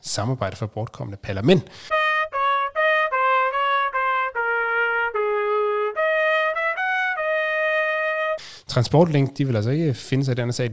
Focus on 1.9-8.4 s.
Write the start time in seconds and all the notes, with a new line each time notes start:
1.90 D#5
2.32 C#5
2.75 D#5
3.11 C5
3.51 C#5
3.93 C5
4.35 A#4
5.14 G#4
5.95 D#5
6.54 E5
6.76 F#5
7.16 D#5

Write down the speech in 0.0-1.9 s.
samarbejde for bortkommende paller. Men